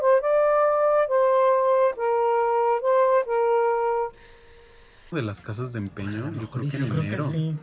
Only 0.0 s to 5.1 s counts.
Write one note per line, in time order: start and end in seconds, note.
0.00 0.21 C5
0.21 1.07 D5
1.07 1.94 C5
1.96 2.81 A#4
2.81 3.25 C5
3.25 4.12 A#4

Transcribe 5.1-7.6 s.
De las casas de A empeño. Yo creo que sí. en Yo creo que sí.